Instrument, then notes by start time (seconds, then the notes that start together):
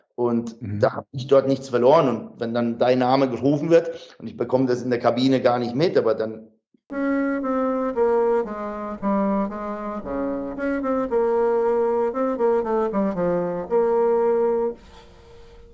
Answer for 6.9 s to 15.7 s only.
bassoon
6.90 C#4
7.41 C4
7.94 A#3
8.44 G#3
9.01 G3
9.48 G#3
10.04 C#3
10.56 C#4
10.82 C4
11.10 A#3
12.13 C4
12.37 A#3
12.63 A3
12.92 G3
13.14 F3
13.69 A#3